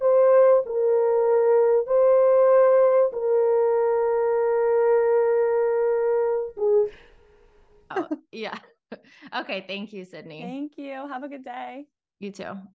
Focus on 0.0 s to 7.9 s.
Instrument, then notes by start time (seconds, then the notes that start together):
horn
0.00 C5
0.65 A#4
1.86 C5
3.12 A#4
6.57 G#4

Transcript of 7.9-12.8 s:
out. Yeah. Okay. Thank you, Sydney. Thank you. Have a good day. you too.